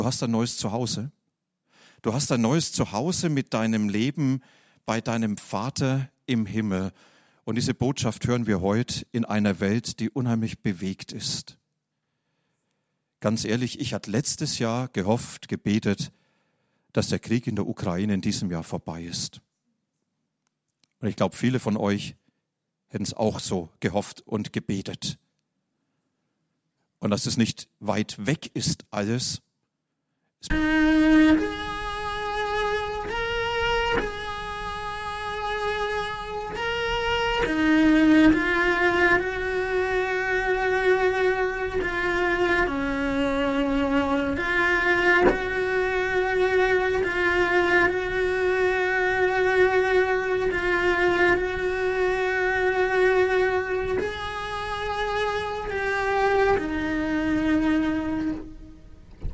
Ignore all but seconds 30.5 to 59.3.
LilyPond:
\new Staff \with { instrumentName = "cello" } { \time 4/4 \tempo 4 = 69 dis'4 gis'2 ais'4 | gis'2. ais'4 | dis'4 f'4 fis'2~ | fis'4 f'4 cis'2 |
f'4 fis'2 f'4 | fis'2. f'4 | fis'2. gis'4~ | gis'4 g'4 dis'2 | }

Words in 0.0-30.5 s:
hast ein neues Zuhause. Du hast ein neues Zuhause mit deinem Leben bei deinem Vater im Himmel. Und diese Botschaft hören wir heute in einer Welt, die unheimlich bewegt ist. Ganz ehrlich, ich hatte letztes Jahr gehofft, gebetet, dass der Krieg in der Ukraine in diesem Jahr vorbei ist. Und ich glaube, viele von euch hätten es auch so gehofft und gebetet. Und dass es nicht weit weg ist alles. Es